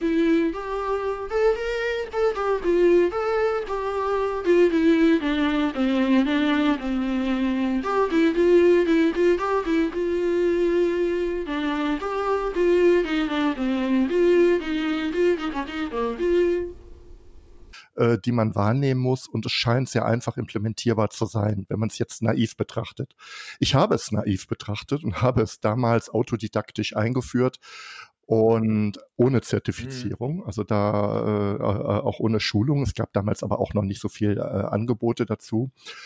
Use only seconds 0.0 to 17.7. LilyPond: \new Staff \with { instrumentName = "viola" } { \time 4/4 \tempo 4 = 115 e'4 g'4. a'8 ais'4 | a'8 g'8 f'4 a'4 g'4~ | g'8 f'8 e'4 d'4 c'4 | d'4 c'2 g'8 e'8 |
f'4 e'8 f'8 g'8 e'8 f'4~ | f'2 d'4 g'4 | f'4 dis'8 d'8 c'4 f'4 | dis'4 f'8 dis'16 cis'16 dis'8 ais8 f'4 | }